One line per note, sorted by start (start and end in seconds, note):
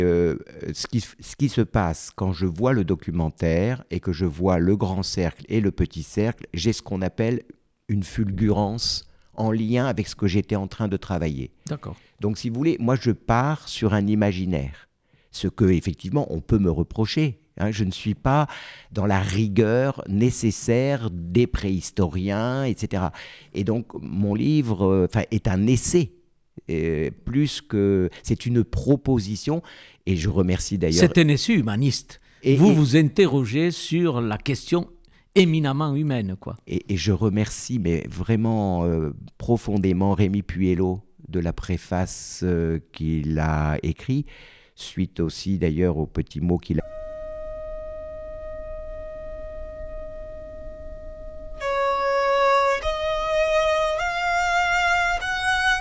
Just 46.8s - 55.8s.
46.80 51.60 D#5
51.61 52.81 C#5
52.82 53.98 D#5
53.98 55.18 F5
55.21 55.81 F#5